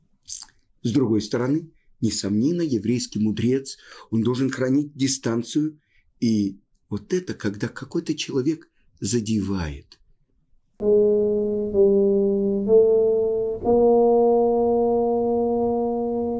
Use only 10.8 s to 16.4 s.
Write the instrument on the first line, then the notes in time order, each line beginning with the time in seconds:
tuba
10.80 G#3
11.72 G3
12.66 A3
13.64 A#3